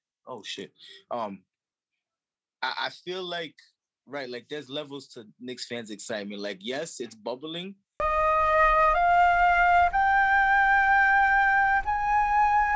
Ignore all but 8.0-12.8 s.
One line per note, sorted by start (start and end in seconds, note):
8.00 8.94 D#5
8.94 9.89 F5
9.92 11.82 G5
11.85 12.76 G#5